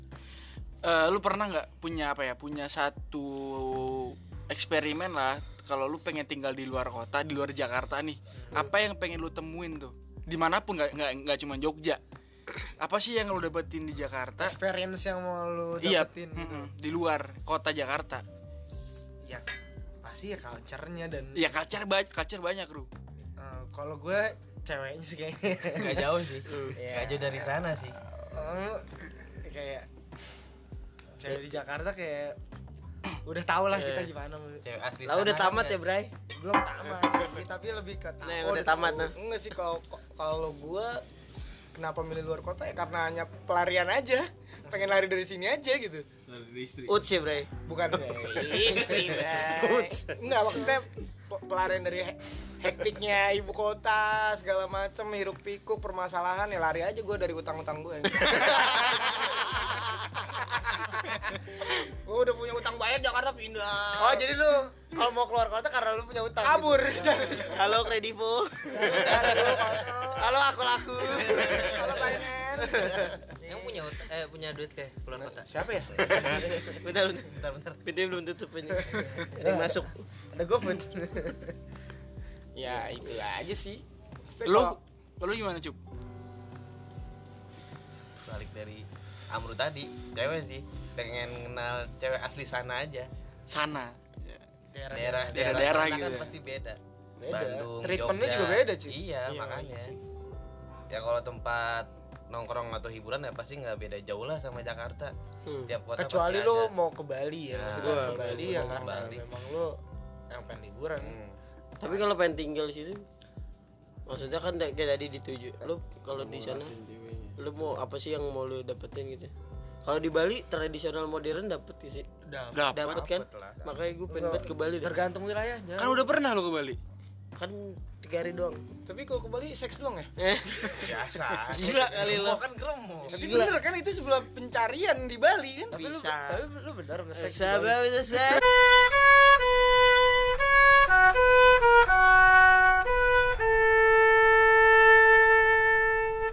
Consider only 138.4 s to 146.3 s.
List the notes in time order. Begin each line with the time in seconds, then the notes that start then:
138.40 B4
138.90 C#5
139.38 B4
140.38 C#5
140.88 F#4
141.14 B4
141.61 A#4
141.86 F#4
142.85 B4
143.39 A4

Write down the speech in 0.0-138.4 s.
Eh, lu pernah nggak punya apa ya punya satu eksperimen lah. Kalau lu pengen tinggal di luar kota di luar Jakarta nih apa yang pengen lu temuin tuh? Di mana pun nggak nggak nggak cuma Jogja. Apa sih yang lu dapetin di Jakarta? Experience yang mau lu iya dapetin. mm-mm, di luar kota Jakarta. Ya pasti ya culture-nya dan ya kacar banyak kacar banyak lu eh, kalau gue ceweknya sih kayaknya. Nggak jauh sih. Iya. nggak jauh dari sana sih. Eh, kayak cewek di Jakarta kayak udah tau lah kita gimana. Cewek asli Lah udah tamat ya, Bray? belum tamat sih tapi lebih ke Nah, yang Oh, udah tamat nah. enggak sih kalau kalau gua kenapa milih luar kota? Ya karena hanya pelarian aja. Pengen lari dari sini aja gitu. Uts ya, Bray. bukan. Istri Bray. enggak maksudnya pe- pelarian dari he- hektiknya ibu kota segala macem hiruk pikuk permasalahan ya lari aja gue dari utang-utang gue gue udah punya utang bayar Jakarta pindah oh jadi lu kalau mau keluar kota karena lu punya utang kabur gitu. Halo Kredivo. halo aku laku kalau finance Yang punya ut- eh punya duit kayak keluar kota. siapa ya Bentar, bentar. bentar bentar Pintunya belum tutup ini. Ada yang masuk. ada gue pun ya itu aja sih lu lu gimana cup balik dari Amru tadi cewek sih pengen kenal cewek asli sana aja sana Ya. daerah Daerah-daerah sana gitu kan pasti beda Beda. Bandung Treatmentnya Jogja. juga beda, cuy. iya, Iya, makanya iya ya kalau tempat nongkrong atau hiburan ya pasti nggak beda jauh lah sama Jakarta setiap kota kecuali pasti lu ada. mau ke Bali ya Nah, maksudnya ke Bali ya karena Bali. memang lu yang pengen liburan Hmm. Tapi kalau pengen tinggal di situ Maksudnya kan kayak tadi dituju. Lu kalau di sana lu mau apa sih yang mau lu dapetin gitu? Kalau di Bali tradisional modern dapet sih? dapat Dapet kan? Dapet lah. Makanya gue pengen banget ke Bali dah. tergantung wilayahnya kan udah pernah lu ke Bali Kan tiga hari doang. tapi kalau ke Bali seks doang ya Eh, biasa Gila kali lo. Kan gremo tapi bener kan itu sebuah pencarian di Bali kan tapi lu Bisa. tapi lu benar nge-sex di Bali. Sabar bisa.